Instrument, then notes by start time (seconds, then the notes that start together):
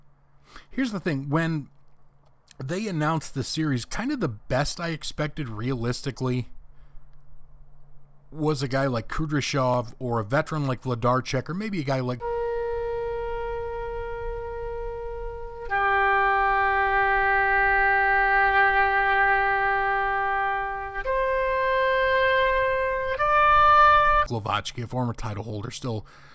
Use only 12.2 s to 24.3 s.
oboe
12.20 A#4
15.69 G4
21.04 C5
23.18 D5